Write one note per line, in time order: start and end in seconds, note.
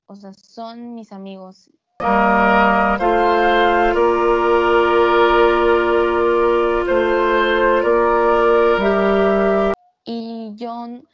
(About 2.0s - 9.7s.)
2.00 2.99 G3
2.00 2.97 A#3
2.00 2.99 A#4
2.00 2.97 D#5
2.98 3.94 A3
2.98 8.81 F4
2.98 3.94 C5
2.98 3.94 F5
3.94 6.84 A#3
3.94 6.84 A#4
3.94 6.84 D5
6.86 7.83 A3
6.86 7.82 C5
7.82 8.76 A#3
7.82 9.74 A#4
7.82 8.79 D5
8.76 9.73 G3
8.76 9.74 G4
8.76 9.74 E5